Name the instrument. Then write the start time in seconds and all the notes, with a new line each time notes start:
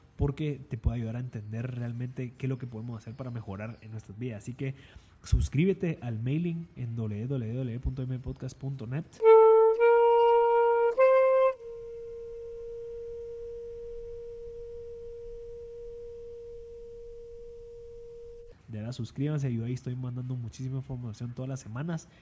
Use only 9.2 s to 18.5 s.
saxophone
9.20 A4
9.77 A#4
10.97 C5
11.54 A#4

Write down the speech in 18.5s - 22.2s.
De verdad, suscríbanse. Yo ahí estoy mandando muchísima información todas las semanas.